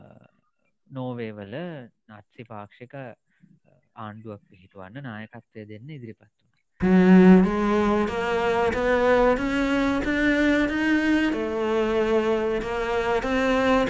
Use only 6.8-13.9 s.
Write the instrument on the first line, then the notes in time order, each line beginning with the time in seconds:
cello
6.81 F#3
7.44 G#3
8.08 A#3
8.73 B3
9.37 C#4
10.04 D4
10.68 D#4
11.32 A3
12.61 A#3
13.23 C4